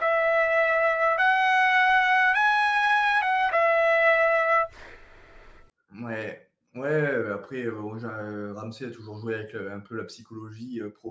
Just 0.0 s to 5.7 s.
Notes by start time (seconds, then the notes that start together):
0.00 E5
1.18 F#5
2.34 G#5
3.21 F#5
3.51 E5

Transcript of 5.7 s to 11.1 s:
Ouais, Ouais, euh, après, euh, euh, Ramsey a toujours joué avec un peu la psychologie,